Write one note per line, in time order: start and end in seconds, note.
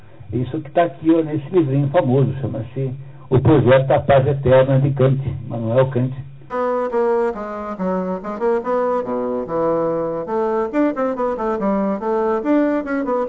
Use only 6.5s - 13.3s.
6.50 6.90 B3
6.91 7.33 A#3
7.34 7.76 G#3
7.78 8.20 F#3
8.23 8.39 G#3
8.39 8.60 A#3
8.63 9.03 B3
9.03 9.45 B2
9.46 10.26 E3
10.26 10.68 A3
10.72 10.93 D4
10.95 11.15 C4
11.15 11.36 B3
11.37 11.58 A3
11.59 11.99 G3
11.99 12.41 A3
12.43 12.84 D4
12.84 13.05 C#4
13.05 13.26 B3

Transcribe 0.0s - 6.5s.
isso que está aqui ó, nesse livrinho famoso, chama-se O Projeto da Paz Eterna de Kant, Manuel Kant.